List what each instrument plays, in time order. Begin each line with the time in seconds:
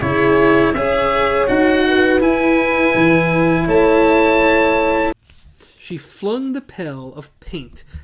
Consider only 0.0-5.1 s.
0.00 tuba C#3, cello E4, horn G#4, oboe C#5
0.73 tuba C#4, cello G#4, horn C#5, oboe E5
1.47 tuba D#4, cello F#4, oboe F#5
1.86 horn B4
2.20 cello E4, tuba E4, oboe G#5
2.94 tuba E3
3.65 tuba A3, horn C#5, oboe A5